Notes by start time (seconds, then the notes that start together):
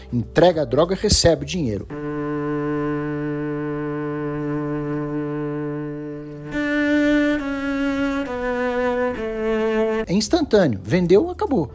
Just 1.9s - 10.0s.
1.90 D3
6.52 D4
7.39 C#4
8.26 B3
9.16 A3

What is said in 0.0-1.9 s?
Entrega a droga, recebe o dinheiro.